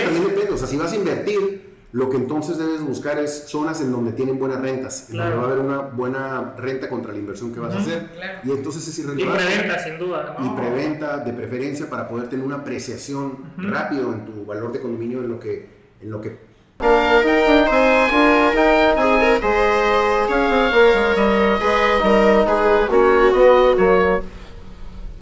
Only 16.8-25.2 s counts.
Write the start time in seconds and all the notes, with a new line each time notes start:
16.80 A#3 D4 A#4 F5
17.22 D#4 G5
17.46 D4
17.66 C4 C5 G#5
18.10 D4 F4 A#4
18.53 D#4 G5
18.95 C4 G#4 G#5
19.20 A#4
19.41 G#3 G#4 C5 D#5
20.28 C#4 C#5 F5
20.49 C4
20.71 A#3 A#4
20.93 G#3
21.15 G3 D#5
21.59 G#3 G#4 B4
21.99 G3 D#4 A#4
22.46 G#3 G#4 B4
22.89 A#3 C#4 F#4 C#5
23.32 B3 D#5
23.76 F#3 A#3 C#5